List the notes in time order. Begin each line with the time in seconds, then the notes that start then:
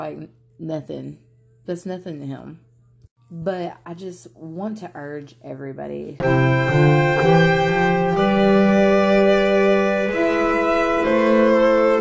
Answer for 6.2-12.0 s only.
6.20 C3 E4 C5 G5
6.69 D3 F4
7.18 E3 G4
7.68 F3
8.15 G3 B4 D5
10.07 G#3 E4 E5
11.04 A3 C5
11.53 A4